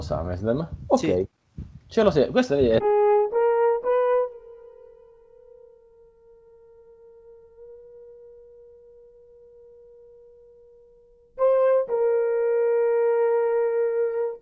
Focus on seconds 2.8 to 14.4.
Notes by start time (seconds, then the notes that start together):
2.80 G#4
3.32 A#4
3.83 B4
4.31 A#4
11.37 C5
11.88 A#4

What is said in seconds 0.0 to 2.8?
SummerSlam. Ok. Sì. Ce lo sei. Questo è